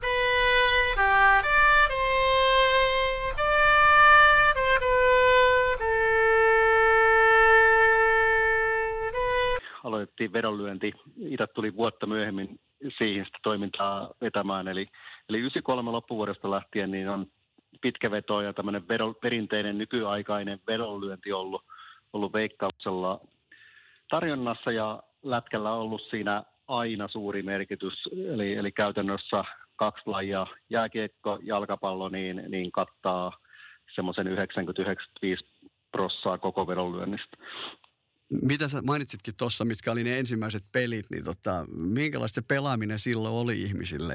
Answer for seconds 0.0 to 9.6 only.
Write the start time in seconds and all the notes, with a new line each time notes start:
0.02 B4
0.96 G4
1.42 D5
1.89 C5
3.37 D5
4.55 C5
4.80 B4
5.79 A4
9.13 B4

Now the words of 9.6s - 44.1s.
aloitettiin vedonlyönti. Itä tuli vuotta myöhemmin siihen sitä toimintaa vetämään. Eli, eli 93 loppuvuodesta lähtien niin on pitkä veto ja tämmöinen perinteinen nykyaikainen vedonlyönti ollut, ollut veikkauksella tarjonnassa ja lätkällä on ollut siinä aina suuri merkitys. Eli, eli käytännössä kaksi lajia, jääkiekko, jalkapallo, niin, niin kattaa semmoisen 90-95 prossaa koko vedonlyönnistä. Mitä sä mainitsitkin tuossa, mitkä oli ne ensimmäiset pelit, niin tota, minkälaista se pelaaminen silloin oli ihmisille